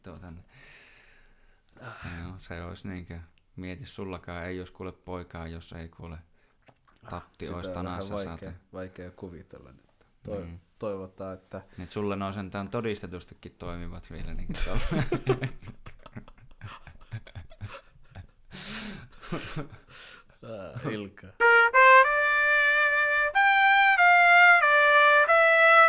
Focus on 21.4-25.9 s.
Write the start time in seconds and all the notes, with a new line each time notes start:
21.40 A#4
21.73 C5
22.04 D5
23.34 G5
23.97 F5
24.61 D5
25.27 E5